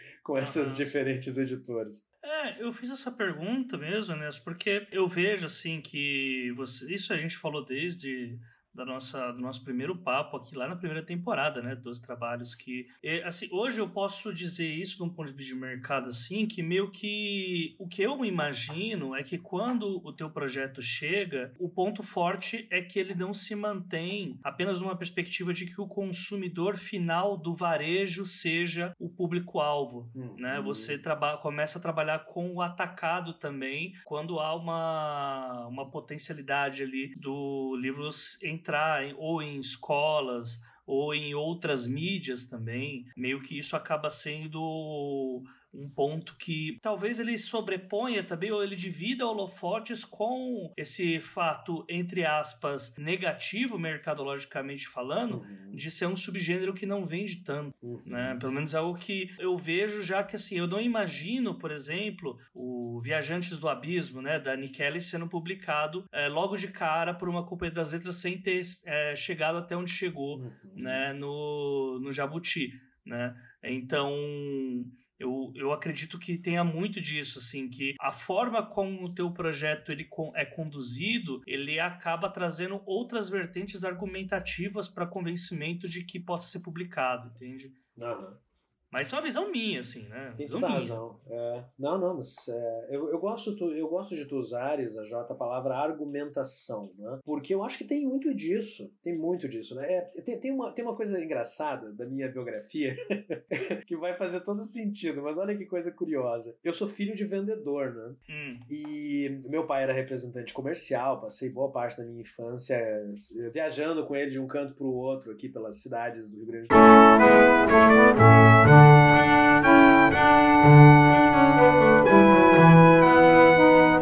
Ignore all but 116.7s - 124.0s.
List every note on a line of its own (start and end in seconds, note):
116.71 117.20 A3
116.71 117.18 C#4
116.71 118.16 E4
116.71 117.18 A4
117.18 117.69 G#3
117.18 117.66 B3
117.18 117.67 B4
117.68 117.94 A3
117.68 118.18 A3
117.68 117.89 C#5
117.89 118.16 B3
117.89 118.13 D5
118.16 118.65 A2
118.16 118.65 C#4
118.16 121.57 A4
118.16 118.67 E5
118.65 119.14 D3
118.65 119.62 D4
118.65 119.63 F#5
119.15 119.62 D4
119.62 120.11 C#4
119.62 120.11 E4
119.62 120.11 G5
120.11 122.07 D4
120.11 120.62 D4
120.11 122.05 F#5
120.63 121.10 D3
121.10 121.33 D4
121.33 121.56 C#4
121.56 121.79 B3
121.56 124.01 B4
121.79 122.03 A3
122.05 122.30 G3
122.05 123.53 E4
122.05 123.02 G#5
122.30 122.54 F#3
122.56 123.04 E3
123.02 124.01 B3
123.02 123.99 F#5
123.53 124.01 D#4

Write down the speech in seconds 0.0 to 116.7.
com essas uhum. diferentes editoras. É, eu fiz essa pergunta mesmo, né? Porque eu vejo assim que você, isso a gente falou desde da nossa, do nosso primeiro papo aqui lá na primeira temporada, né, dos trabalhos que, assim, hoje eu posso dizer isso de um ponto de vista de mercado, assim, que meio que o que eu imagino é que quando o teu projeto chega, o ponto forte é que ele não se mantém apenas numa perspectiva de que o consumidor final do varejo seja o público-alvo, uhum. né, você começa a trabalhar com o atacado também, quando há uma, uma potencialidade ali do livro em entrar em, ou em escolas ou em outras mídias também, meio que isso acaba sendo um ponto que talvez ele sobreponha também, ou ele divida holofotes com esse fato, entre aspas, negativo, mercadologicamente falando, uhum. de ser um subgênero que não vende tanto. Uhum. Né? Pelo menos é algo que eu vejo, já que assim, eu não imagino, por exemplo, o Viajantes do Abismo, né, da Nick Ellis sendo publicado é, logo de cara por uma companhia das letras sem ter é, chegado até onde chegou uhum. né, no, no Jabuti. Né? Então, eu, eu acredito que tenha muito disso, assim, que a forma como o teu projeto ele é conduzido, ele acaba trazendo outras vertentes argumentativas para convencimento de que possa ser publicado, entende? Uhum. Mas isso é uma visão minha, assim, né? Tem toda razão. É, não, não, mas é, eu, eu, gosto, tu, eu gosto de tu usares, a Jota, a palavra argumentação, né? Porque eu acho que tem muito disso. Tem muito disso, né? É, tem, tem, uma, tem uma coisa engraçada da minha biografia que vai fazer todo sentido, mas olha que coisa curiosa. Eu sou filho de vendedor, né? Hum. E meu pai era representante comercial, passei boa parte da minha infância viajando com ele de um canto para o outro aqui pelas cidades do Rio Grande